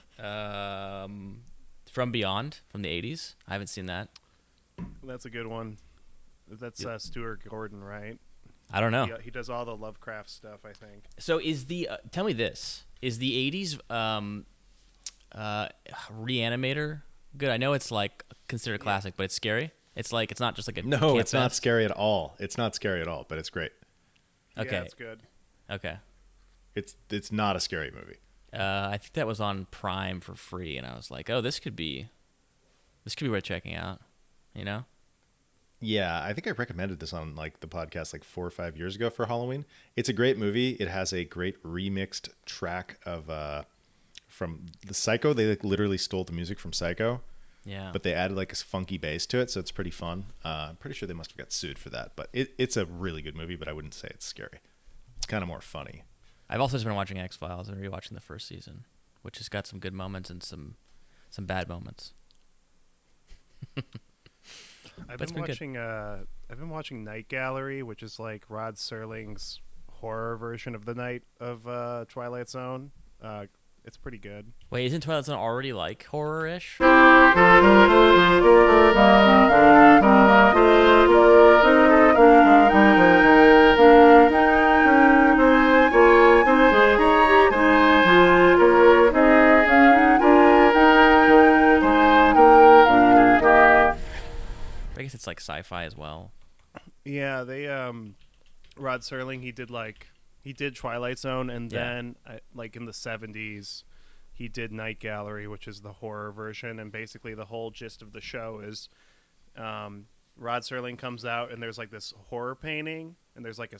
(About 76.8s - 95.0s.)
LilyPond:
<<
  \new Staff \with { instrumentName = "flute" } { \time 4/4 \tempo 4 = 112 c''2. d''4 | dis''4 f''4 dis''2 | d''4 dis''4 f''4 g''4~ | g''4 f''4 g''2 |
gis''2. ais''4 | gis''2 cis''4 dis''4 | f''8 fis''8 gis''4 g''2 | gis''4 g''4 f''4 dis''4 | }
  \new Staff \with { instrumentName = "oboe" } { \time 4/4 g'4 a'8 ais'8 c''4 ais'4~ | ais'4. a'8 ais'4 c''4 | ais'4. a'8 ais'2~ | ais'1 |
c''4 cis''4 c''4 cis''4 | c''2 ais'4 gis'4~ | gis'4 ais'2. | c''4 ais'4. gis'8 g'4 | }
  \new Staff \with { instrumentName = "clarinet" } { \time 4/4 e'4 f'2. | ais8 c'8 d'4 c'8 ais8 f'4~ | f'4 dis'4 d'4 dis'4~ | dis'4 d'4 dis'2~ |
dis'4 f'4 dis'8 gis'4 g'8 | dis'4 f'2 dis'4 | cis'8 dis'8 f'4 dis'2~ | dis'2 d'4 ais4 | }
  \new Staff \with { instrumentName = "bassoon" } { \time 4/4 c'4 f8 g8 a8 f8 ais8 a8 | g4 d4 g4 a4 | ais4 c'4 ais8 gis8 g8 f8 | dis4 ais4 dis'4 cis'4 |
c'4 ais4 c'8 gis8 dis'4 | gis4 f4 ais4 c'4 | cis'4 d'4 dis'4 dis4 | gis4 ais4 ais,4 dis4 | }
>>